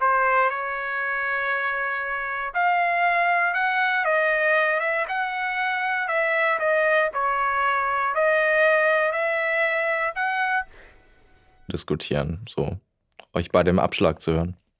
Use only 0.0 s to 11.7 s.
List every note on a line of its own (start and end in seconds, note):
0.00 0.50 C5
0.50 2.53 C#5
2.54 3.53 F5
3.53 4.04 F#5
4.04 4.80 D#5
4.80 5.05 E5
5.08 6.08 F#5
6.08 6.58 E5
6.59 7.10 D#5
7.13 8.14 C#5
8.14 9.12 D#5
9.12 10.13 E5
10.15 10.66 F#5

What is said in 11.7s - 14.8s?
diskutieren. So, euch bei dem Abschlag zu hören.